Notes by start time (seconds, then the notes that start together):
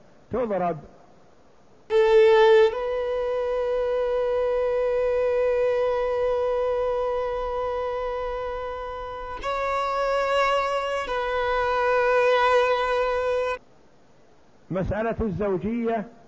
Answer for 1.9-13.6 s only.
1.90 A4
2.72 B4
9.42 C#5
11.07 B4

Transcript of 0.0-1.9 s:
تضرب